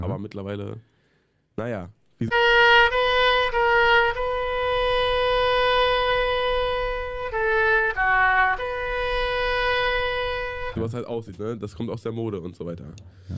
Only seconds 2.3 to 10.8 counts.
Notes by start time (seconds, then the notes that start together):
2.30 A#4
2.90 B4
3.52 A#4
4.15 B4
7.32 A4
7.95 F#4
8.58 B4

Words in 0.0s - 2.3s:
Aber mittlerweile, naja, wie Ja.